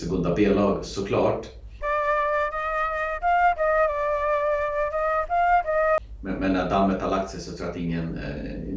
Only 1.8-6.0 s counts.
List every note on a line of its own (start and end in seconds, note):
1.81 2.50 D5
2.50 3.20 D#5
3.21 3.56 F5
3.56 3.87 D#5
3.87 4.90 D5
4.90 5.25 D#5
5.29 5.63 F5
5.64 5.98 D#5